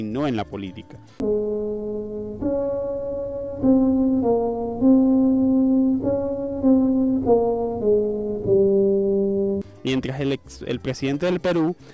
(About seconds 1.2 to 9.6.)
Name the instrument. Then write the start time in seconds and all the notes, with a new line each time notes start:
tuba
1.20 G#3
2.41 C#4
3.62 C4
4.22 A#3
4.80 C4
6.02 C#4
6.62 C4
7.25 A#3
7.80 G#3
8.45 G3